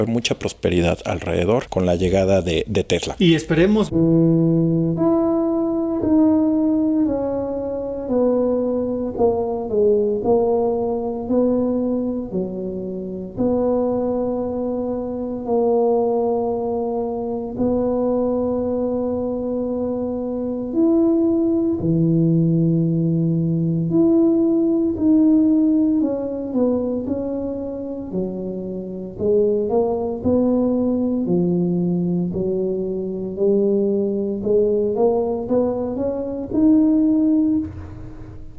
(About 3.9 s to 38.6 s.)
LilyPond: \new Staff \with { instrumentName = "tuba" } { \time 4/4 \tempo 4 = 57 e4 e'4 dis'4 cis'4 | b4 ais8 gis8 ais4 b4 | fis4 b2 ais4~ | ais4 b2. |
e'4 e2 e'4 | dis'4 cis'8 b8 cis'4 fis4 | gis8 ais8 b4 f4 fis4 | g4 gis8 ais8 b8 cis'8 dis'4 | }